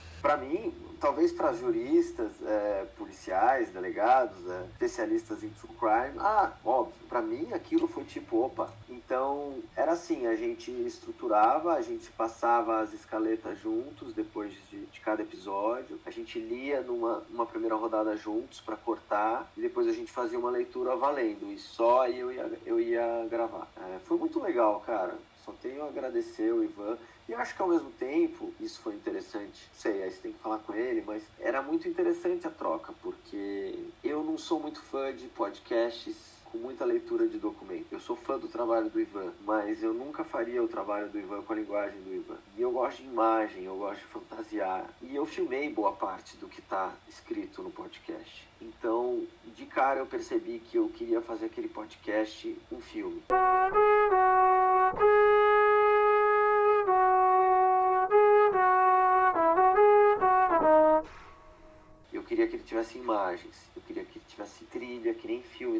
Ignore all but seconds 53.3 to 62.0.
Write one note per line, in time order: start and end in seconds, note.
53.30 53.72 F#4
53.74 54.10 G#4
54.10 54.94 F#4
54.99 56.86 G#4
56.86 58.10 F#4
58.10 58.51 G#4
58.52 59.35 F#4
59.35 59.55 E4
59.56 59.75 F#4
59.75 60.16 G#4
60.20 60.50 F#4
60.50 60.60 E4
60.61 61.03 D#4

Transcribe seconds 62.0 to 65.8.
Eu queria que ele tivesse imagens, eu queria que ele tivesse trilha, que nem filme